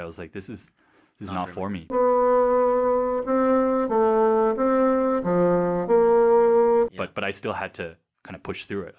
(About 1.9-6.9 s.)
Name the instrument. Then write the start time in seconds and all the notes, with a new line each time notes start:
bassoon
1.90 B3
3.25 C4
3.88 A3
4.56 C4
5.23 F3
5.87 A#3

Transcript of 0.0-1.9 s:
I was like, this is this is not, for me.